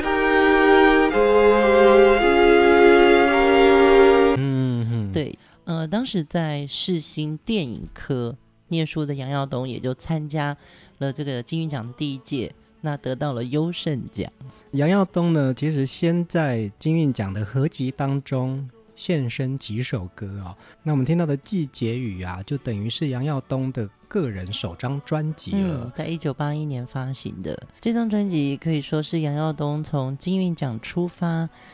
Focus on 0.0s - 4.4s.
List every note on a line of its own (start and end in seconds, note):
0.00 1.09 D#4
0.00 1.11 G4
0.00 1.12 A#4
0.00 1.10 G5
1.10 2.22 G#3
1.10 1.62 G#4
1.10 2.19 C5
1.10 4.36 F5
1.62 2.17 G4
2.19 4.36 C#4
2.19 3.27 F4
2.19 3.28 G#4
3.27 4.36 G4
3.27 4.36 A#4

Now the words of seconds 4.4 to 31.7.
嗯哼，对。呃，当时在世新电影科念书的杨耀东也就参加了这个金韵奖的第一届，那得到了优胜奖。杨耀东呢，其实先在金韵奖的合集当中现身几首歌啊、哦。那我们听到的《季节雨》啊，就等于是杨耀东的个人首张专辑了，嗯、在一九八一年发行的这张专辑，可以说是杨耀东从金韵奖出发。